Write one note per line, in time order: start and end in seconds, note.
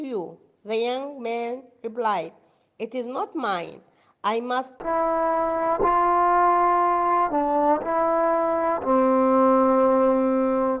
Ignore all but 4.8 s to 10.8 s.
4.80 5.80 E4
5.82 7.30 F4
7.30 7.80 D4
7.81 8.81 E4
8.82 10.80 C4